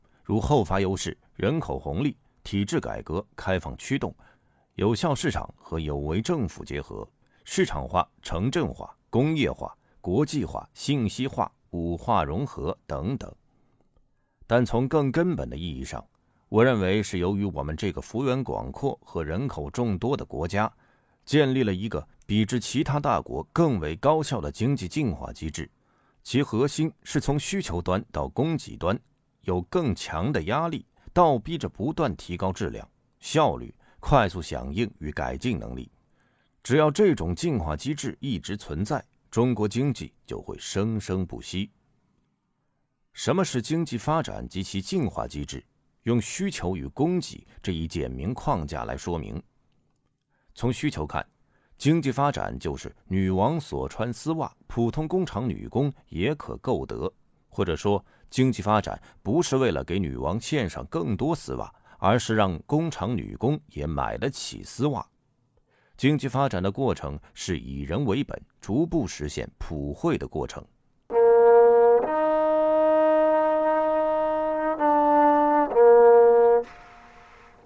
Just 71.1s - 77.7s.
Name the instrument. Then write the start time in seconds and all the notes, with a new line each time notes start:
trombone
71.10 A#3
72.03 D#4
74.78 D4
75.71 A#3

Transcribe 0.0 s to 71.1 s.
如后发优势、人口红利、体制改革开放驱动、有效市场和有为政府结合、市场化、城镇化、工业化。国际化、信息化、五化融合等等，但从更根本的意义上，我认为是由于我们这个幅员广阔和人口众多的国家，建立了一个比之其他大国更为高效的经济进化机制，其核心是从需求端到供给端有更强的压力，倒逼着不断提高质量、效率、快速响应与改进能力。只要这种进化机制一直存在。中国经济就会生生不息。什么是经济发展及其进化机制？用需求与供给这一简明框架来说明。从需求看，经济发展就是女王所穿丝袜，普通工厂女工也可购得；或者说，经济发展不是为了给女王献上更多丝袜，而是让工厂女工也买得起丝袜。经济发展的过程是以人为本，逐步实现普惠的过程。